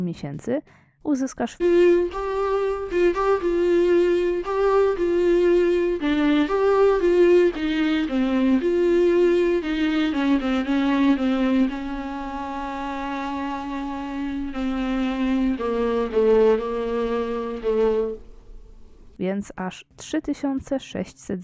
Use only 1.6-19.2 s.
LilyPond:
\new Staff \with { instrumentName = "viola" } { \time 4/4 \tempo 4 = 116 f'4 g'4. f'8 g'8 f'8~ | f'4. g'4 f'4.~ | f'8 d'4 g'4 f'4 dis'8~ | dis'8 c'4 f'2 dis'8~ |
dis'8 cis'8 c'8 cis'4 c'4 cis'8~ | cis'1~ | cis'4 c'2 ais4 | a4 ais2 a4 | }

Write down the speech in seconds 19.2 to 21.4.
więc aż 3600